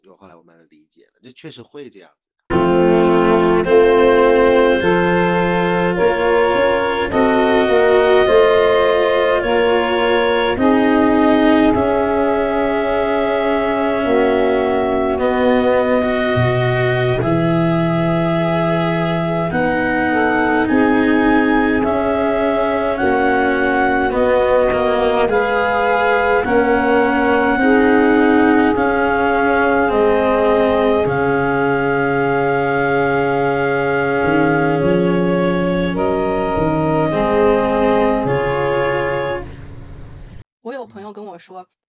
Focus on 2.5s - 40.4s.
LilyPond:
<<
  \new Staff \with { instrumentName = "clarinet" } { \time 4/4 \tempo 4 = 52 f'4 c''2 cis''4 | dis''2 cis''4 dis''4 | e''2. dis''4~ | dis''8. e''2 fis''4 gis''16~ |
gis''8. e''4 fis''4 dis''4 f''16~ | f''8. fis''2 f''4 dis''16~ | dis''8. f''2.~ f''16 | cis''4 dis''2 cis''4 | }
  \new Staff \with { instrumentName = "saxophone" } { \time 4/4 c'4 f'4 a'4 ais'4 | a'8 ais'8 c''4 ais'4 gis'4~ | gis'2 fis'4.~ fis'16 b'16~ | b'2.~ b'16 a'8 gis'16~ |
gis'4.~ gis'16 fis'2 b'16~ | b'8. ais'4 gis'2~ gis'16~ | gis'1~ | gis'4 ais'4 gis'2 | }
  \new Staff \with { instrumentName = "cello" } { \time 4/4 a4 c'4 f'2 | fis'4 f'2 dis'4 | cis'2. b8. fis'16~ | fis'8. gis'2 dis'4~ dis'16~ |
dis'8. cis'2 b8 ais8 gis'16~ | gis'8. cis'4 dis'4 cis'4 c'16~ | c'8. cis'2.~ cis'16~ | cis'2 c'4 f'4 | }
  \new Staff \with { instrumentName = "tuba" } { \time 4/4 f4 a4 f4 ais8 cis'8 | c'8 ais8 a4 ais4 c'4 | cis'2 ais4 b4 | b,8. e2 b4 c'16~ |
c'8. cis'4 ais4 b4 gis16~ | gis8. ais4 c'4 cis'4 gis16~ | gis8. cis2~ cis8. dis8 | f4 fis8 dis8 gis4 cis4 | }
>>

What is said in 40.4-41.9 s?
我有朋友跟我说，